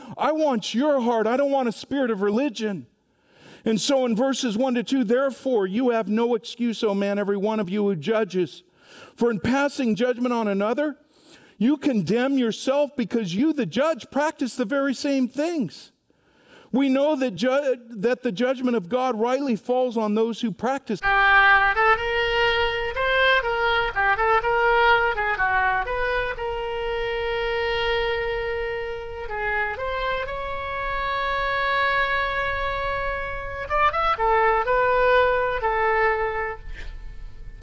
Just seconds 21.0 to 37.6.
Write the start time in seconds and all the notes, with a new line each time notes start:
21.02 G4
21.75 A4
21.96 A#4
22.95 C5
23.42 A#4
23.94 G4
24.16 A4
24.43 A#4
25.15 G#4
25.37 F#4
25.85 B4
26.37 A#4
29.29 G#4
29.77 C5
30.26 C#5
33.69 D5
33.92 E5
34.18 A4
34.65 B4
35.61 A4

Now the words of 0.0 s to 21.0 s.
I want your heart. I don't want a spirit of religion. And so in verses 1 to 2, therefore, you have no excuse, O man, every one of you who judges. For in passing judgment on another, You condemn yourself because you, the judge, practice the very same things. We know that, ju- that the judgment of God rightly falls on those who practice